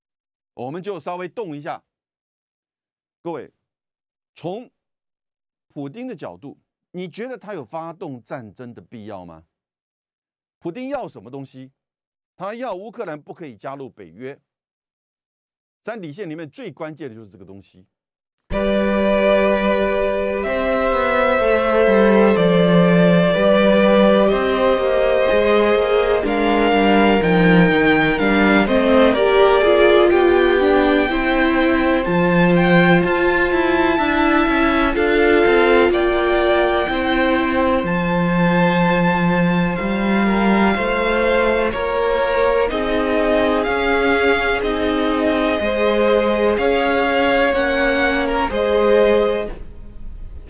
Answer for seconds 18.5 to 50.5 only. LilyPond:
<<
  \new Staff \with { instrumentName = "violin" } { \time 4/4 \tempo 4 = 62 d''2 e''2 | d''2 dis''2 | f''4 g''4 f''8 dis''8 d''4 | g''2 a''8 g''8 a''4~ |
a''4 f''4 g''2 | a''2 f''2 | cis''4 dis''4 f''4 dis''4~ | dis''4 f''4 fis''8. ais'16 dis''4 | }
  \new Staff \with { instrumentName = "violin" } { \time 4/4 b'2 c''2~ | c''4 b'4 c''2 | ais'2~ ais'8 c''8 ais'8 gis'8 | g'4 c''2. |
e''4 a'4 d''4 c''4~ | c''2~ c''8 ais'8 c''4 | ais'4 gis'2. | c''4 cis''2 c''4 | }
  \new Staff \with { instrumentName = "viola" } { \time 4/4 g'2. a'4~ | a'4 g'2 gis'4 | d'4 dis'4 d'8 c'8 g'8 f'8~ | f'8 d'8 e'4 f'2 |
e'4 f'2 e'4 | f'1~ | f'4 dis'4 cis'4 dis'4 | gis'2 cis'4 gis'4 | }
  \new Staff \with { instrumentName = "cello" } { \time 4/4 g2 c'8 b8 a8 g8 | f4 g4 c'8 ais8 gis8 ais8 | gis8 g8 f8 dis8 g8 a8 ais4 | b4 c'4 f4 f'8 e'8 |
d'8 cis'8 d'8 c'8 ais4 c'4 | f2 g4 a4 | ais4 c'4 cis'4 c'4 | gis4 cis'4 ais4 gis4 | }
>>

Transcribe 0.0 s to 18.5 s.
我们就稍微动一下，各位，从普京的角度，你觉得他有发动战争的必要吗？普京要什么东西？他要乌克兰不可以加入北约，三底线里面最关键的就是这个东西，